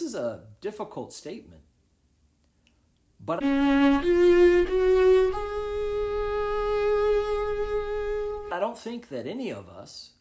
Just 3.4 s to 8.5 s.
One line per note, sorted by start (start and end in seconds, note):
3.40 4.02 C#4
4.02 4.66 F4
4.67 5.31 F#4
5.32 8.51 G#4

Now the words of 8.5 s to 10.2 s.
I don't think that any of us